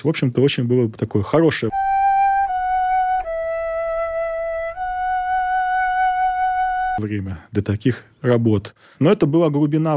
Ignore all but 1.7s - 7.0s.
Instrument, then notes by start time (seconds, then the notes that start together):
flute
1.70 G5
2.46 F#5
3.23 E5
4.73 F#5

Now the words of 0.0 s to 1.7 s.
в общем-то, очень было такое хорошее